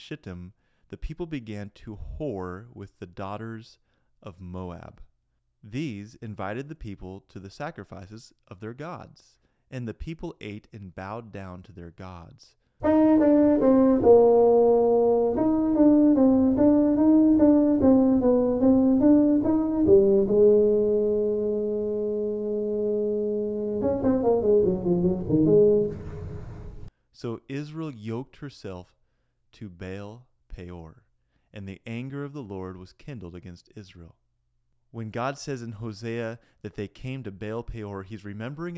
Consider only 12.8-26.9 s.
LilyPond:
\new Staff \with { instrumentName = "tuba" } { \time 4/4 \tempo 4 = 147 dis'4 d'4 c'4 ais4~ | ais2~ ais16 dis'4 d'8.~ | d'16 c'4 d'4 dis'4 d'8.~ | d'16 c'4 b4 c'4 d'8.~ |
d'16 dis'4 g4 gis4.~ gis16~ | gis1~ | gis2. cis'8 c'8 | ais8 gis8 fis8 f8 fis8 dis8 gis4 | }